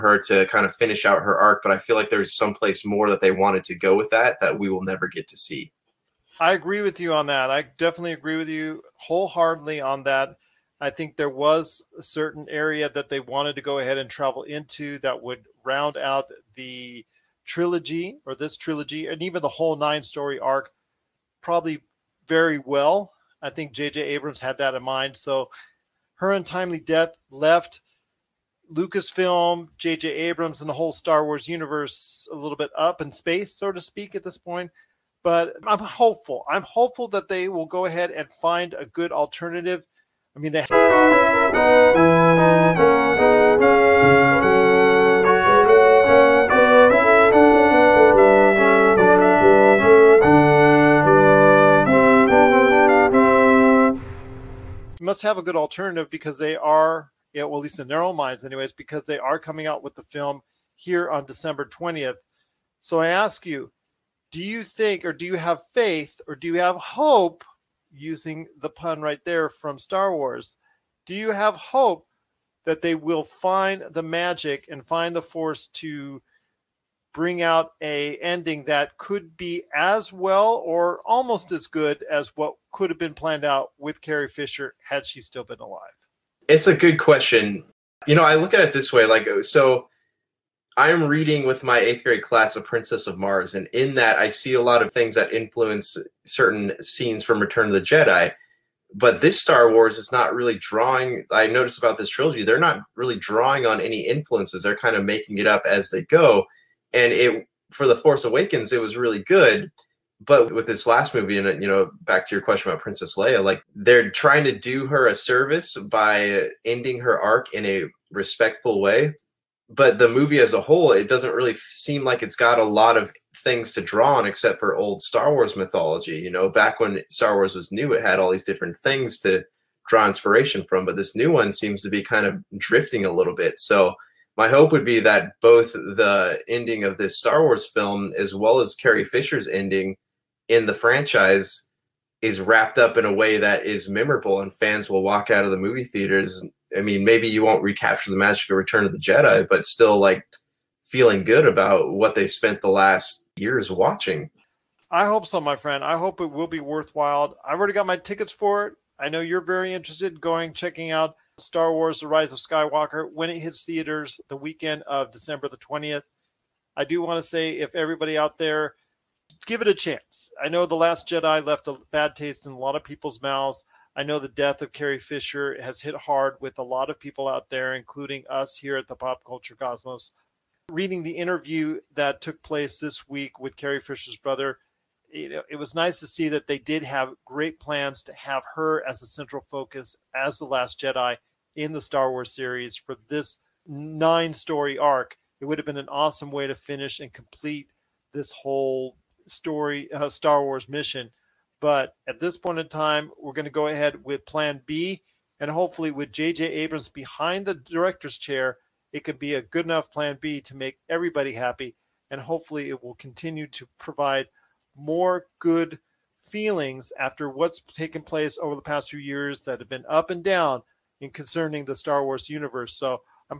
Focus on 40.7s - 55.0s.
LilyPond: <<
  \new Staff \with { instrumentName = "trumpet" } { \time 4/4 \tempo 4 = 145 e''2 fis''4 gis''4~ | gis''4 fis''2 f''4~ | f''4 fis''2 cis''4 | fis''2 d''4 e''4 |
fis''2 e''2 | d''8 e''2~ e''8 fis''4~ | fis''4 d''2 e''4 | g''4. f''8 e''2 | }
  \new Staff \with { instrumentName = "horn" } { \time 4/4 b'4. ais'8 b'2~ | b'4 ais'4 gis'2~ | gis'8. b'16 a'2~ a'8 b'8 | cis''2 b'4~ b'16 a'8.~ |
a'4 b'2 a'4~ | a'4 b'4 a'2~ | a'4 b'2 g'4~ | g'1 | }
  \new Staff \with { instrumentName = "trombone" } { \time 4/4 gis'8 fis'8 e'4 dis'4 e'4 | dis'4 cis'4 dis'4 cis'4~ | cis'2. fis'4~ | fis'4 cis'4 fis'4 e'4 |
d'2. cis'4 | d'2 cis'4 d'4~ | d'2. c'4 | d'8 c'8 d'4 c'2 | }
  \new Staff \with { instrumentName = "tuba" } { \time 4/4 e'8 dis'8 cis'4 b4 e4~ | e4 ais4 b4 cis'4 | cis4 fis2~ fis8 gis8 | a4 ais4 b4 cis'4 |
d'8 cis'8 b8 a8 g2 | fis4 g4 a4 d4~ | d4 g2 c'4 | b2 c'2 | }
>>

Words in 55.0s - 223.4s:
must have a good alternative because they are well, at least in their own minds, anyways, because they are coming out with the film here on December 20th. So I ask you, do you think, or do you have faith, or do you have hope, using the pun right there from Star Wars? Do you have hope that they will find the magic and find the force to bring out a ending that could be as well or almost as good as what could have been planned out with Carrie Fisher had she still been alive? It's a good question. You know, I look at it this way like, so I'm reading with my eighth grade class of Princess of Mars, and in that, I see a lot of things that influence certain scenes from Return of the Jedi. But this Star Wars is not really drawing. I noticed about this trilogy, they're not really drawing on any influences. They're kind of making it up as they go. And it, for The Force Awakens, it was really good but with this last movie and you know back to your question about princess leia like they're trying to do her a service by ending her arc in a respectful way but the movie as a whole it doesn't really seem like it's got a lot of things to draw on except for old star wars mythology you know back when star wars was new it had all these different things to draw inspiration from but this new one seems to be kind of drifting a little bit so my hope would be that both the ending of this Star Wars film as well as Carrie Fisher's ending in the franchise is wrapped up in a way that is memorable and fans will walk out of the movie theaters. I mean, maybe you won't recapture the magic of Return of the Jedi, but still like feeling good about what they spent the last years watching. I hope so, my friend. I hope it will be worthwhile. I've already got my tickets for it. I know you're very interested in going checking out Star Wars The Rise of Skywalker when it hits theaters the weekend of December the 20th. I do want to say if everybody out there give it a chance. I know The Last Jedi left a bad taste in a lot of people's mouths. I know the death of Carrie Fisher has hit hard with a lot of people out there, including us here at the Pop Culture Cosmos. Reading the interview that took place this week with Carrie Fisher's brother, know, it was nice to see that they did have great plans to have her as a central focus as the Last Jedi in the Star Wars series for this nine story arc. It would have been an awesome way to finish and complete this whole story uh, Star Wars mission. But at this point in time, we're going to go ahead with Plan B, and hopefully, with J.J. Abrams behind the director's chair, it could be a good enough Plan B to make everybody happy, and hopefully, it will continue to provide more good feelings after what's taken place over the past few years that have been up and down in concerning the Star Wars universe. So I'm